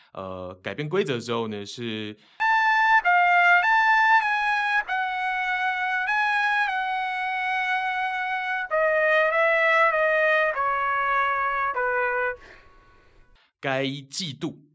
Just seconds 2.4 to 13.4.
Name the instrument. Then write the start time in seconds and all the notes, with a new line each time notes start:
trumpet
2.40 A5
3.04 F5
3.62 A5
4.21 G#5
4.87 F#5
6.07 G#5
6.67 F#5
8.70 D#5
9.31 E5
9.91 D#5
10.54 C#5
11.74 B4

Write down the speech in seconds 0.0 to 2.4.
呃改变规则之后呢，是